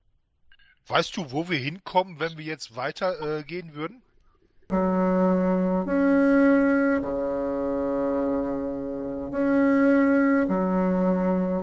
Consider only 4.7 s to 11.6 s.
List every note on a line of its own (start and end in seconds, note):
4.70 5.85 F#3
5.85 7.01 C#4
7.01 9.30 C#3
9.30 10.46 C#4
10.47 11.62 F#3